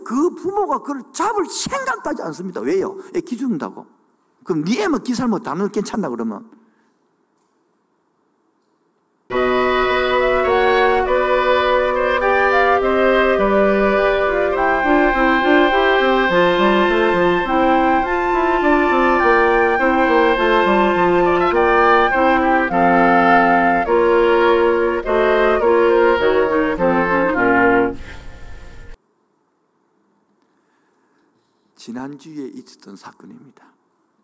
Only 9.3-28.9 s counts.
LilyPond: <<
  \new Staff \with { instrumentName = "flute" } { \time 4/4 \tempo 4 = 103 dis''4. e''8 fis''4 d''4~ | d''4 g''8 f''8 dis''4 d''4~ | d''4 g''2. | a''2 g''4 a''4~ |
a''4 g''2 a''4~ | a''4 g''2 f''4~ | f''4 cis''2 dis''4 | cis''8 c''8 cis''4 c''4 ais'4 | }
  \new Staff \with { instrumentName = "oboe" } { \time 4/4 b'2 cis''4 b'4~ | b'8 c''8 d''4 c''4 b'4~ | b'4 c''2.~ | c''1 |
d''2 c''2~ | c''8 d''16 e''16 d''4 c''8 g'8 a'4~ | a'4 ais'2 c''4 | ais'2 a'4 f'4 | }
  \new Staff \with { instrumentName = "clarinet" } { \time 4/4 fis'1~ | fis'4 g'2.~ | g'4. f'8 e'8 f'8 g'4 | f'2 e'4 f'4~ |
f'2 e'4 f'4~ | f'2 e'4 c'4~ | c'4 f'2 fis'4 | f'4 fis'8 dis'8 c'8 cis'16 dis'16 cis'4 | }
  \new Staff \with { instrumentName = "bassoon" } { \time 4/4 b,4 b4 ais4 b4~ | b2 c'4 g4 | g'8 f'8 e'8 d'8 c'8 d'8 e'8 c'8 | f8 g8 a8 f8 c'4 f'8 e'8 |
d'8 c'8 ais4 c'8 ais8 a8 g8 | f4 ais4 c'4 f4~ | f4 ais2 a4 | ais4 dis4 f4 ais,4 | }
>>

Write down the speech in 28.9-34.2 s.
지난주에 있었던 사건입니다.